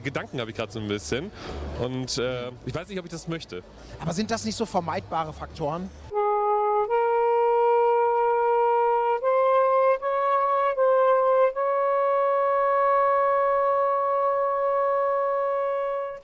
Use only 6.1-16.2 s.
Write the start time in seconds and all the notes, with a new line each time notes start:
6.10 G#4
6.87 A#4
9.21 C5
9.99 C#5
10.75 C5
11.52 C#5